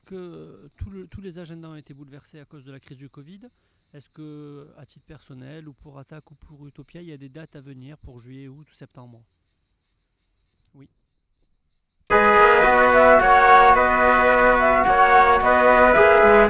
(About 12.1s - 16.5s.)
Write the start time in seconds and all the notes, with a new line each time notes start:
12.10 G#3 G#4 B4 D#5
12.36 A#3
12.62 B3 F#4
12.92 E5
13.20 A#3 C#5 F#5
13.74 B3 B4 D#5
14.59 E5
14.83 A#3 C#5 F#5
15.41 B3 B4 D#5
15.93 A#3 G#4 E5
16.22 G#3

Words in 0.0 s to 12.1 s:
que tous les agendas ont été bouleversés à cause de la crise du Covid? Est-ce que, à titre personnel, ou pour Attaque ou pour Utopia, il y a des dates à venir pour juillet, août ou septembre Oui.